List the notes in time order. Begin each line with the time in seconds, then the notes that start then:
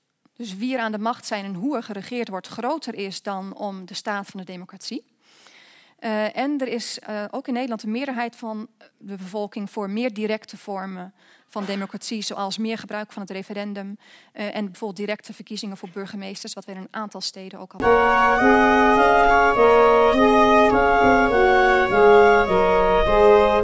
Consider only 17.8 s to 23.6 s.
17.80 A#3 A#4 C#5 F#5
18.37 C4 G#4 D#5
18.96 C#4 F5
19.29 C#5
19.55 A#3 A#4 D#5
20.12 C4 G#4 D#5
20.70 C#4 C#5 F5
21.03 C4
21.29 A#3 F#4 F#5
21.89 G#3 G#4 F5
22.45 F#3 A#4 D#5
23.05 G#3 G#4 C5